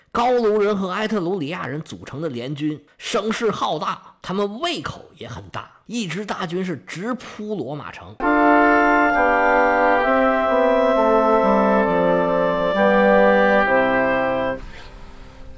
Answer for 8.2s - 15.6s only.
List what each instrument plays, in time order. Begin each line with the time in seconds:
8.20 bassoon D4, trombone F4, oboe A4, clarinet F5
9.09 trombone D4, oboe G4
9.15 bassoon B3
10.02 trombone C4, bassoon C4, clarinet E5
10.48 bassoon B3
10.95 bassoon A3, oboe A4
11.42 bassoon G3
11.83 bassoon F3, clarinet D5
12.73 bassoon G3, trombone B3, oboe G4
13.65 bassoon C3, trombone E4, clarinet C5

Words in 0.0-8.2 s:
高卢人和埃特鲁里亚人组成的联军声势浩大，他们胃口也很大，一支大军是直扑罗马城。